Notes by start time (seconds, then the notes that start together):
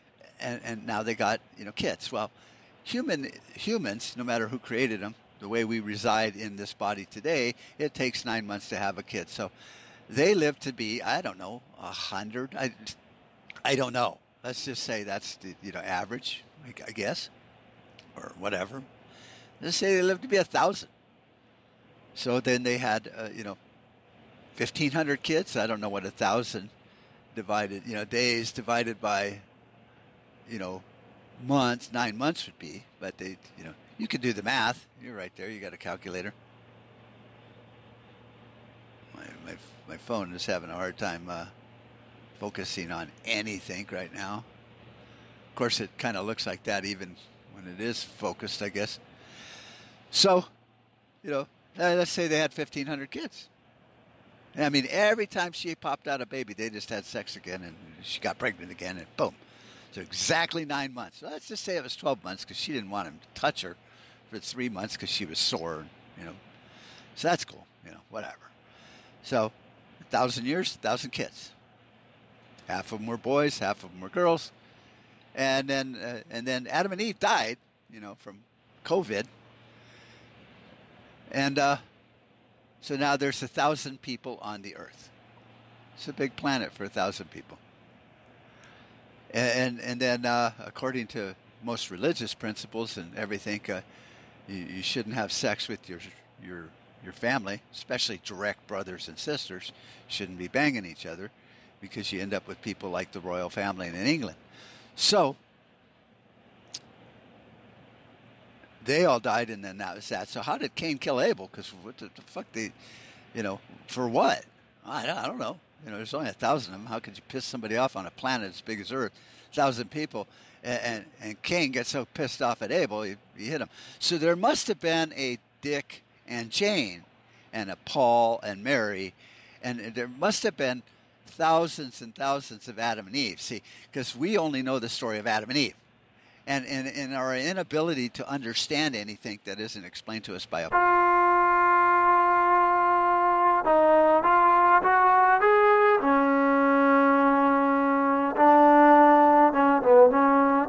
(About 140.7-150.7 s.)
140.72 F4
143.64 D#4
144.23 F4
144.83 F#4
145.41 G#4
146.00 C#4
148.36 D4
149.52 C#4
149.82 B3
150.10 C#4